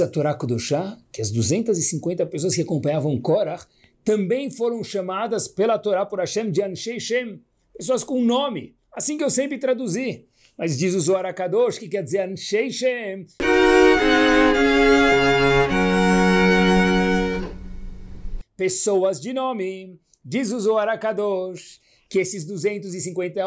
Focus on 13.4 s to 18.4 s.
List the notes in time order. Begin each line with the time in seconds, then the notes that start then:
13.40 D#4 F#4 A#4 F#5
13.97 C4 D#4 G#4
14.53 C#4 F5
15.11 C#3
15.69 F#3 A#4 F#5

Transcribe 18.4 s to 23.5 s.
pessoas de nome. Diz o Zohar Kadosh, que esses 250